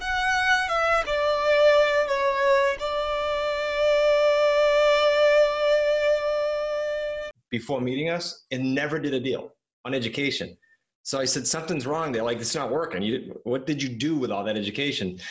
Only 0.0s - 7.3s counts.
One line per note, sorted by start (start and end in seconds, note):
0.00 0.68 F#5
0.68 1.03 E5
1.06 2.07 D5
2.07 2.77 C#5
2.79 7.31 D5